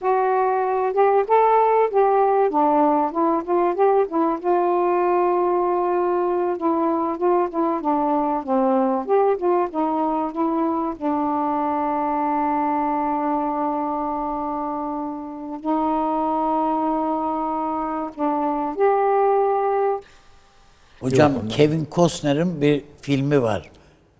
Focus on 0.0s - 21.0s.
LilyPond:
\new Staff \with { instrumentName = "saxophone" } { \time 4/4 \tempo 4 = 96 fis'4. g'8 a'4 g'4 | d'4 e'8 f'8 g'8 e'8 f'4~ | f'2~ f'8 e'4 f'8 | e'8 d'4 c'4 g'8 f'8 dis'8~ |
dis'8 e'4 d'2~ d'8~ | d'1~ | d'4 dis'2.~ | dis'4 d'4 g'2 | }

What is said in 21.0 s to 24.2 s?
Hocam Kevin Costner'ın bir filmi var.